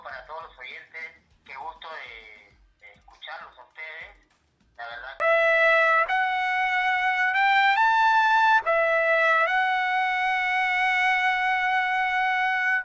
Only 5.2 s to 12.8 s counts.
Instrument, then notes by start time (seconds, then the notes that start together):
trumpet
5.20 E5
6.08 F#5
7.34 G5
7.76 A5
8.65 E5
9.46 F#5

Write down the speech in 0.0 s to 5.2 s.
para todos los oyentes, qué gusto de, escucharlos a ustedes. La verdad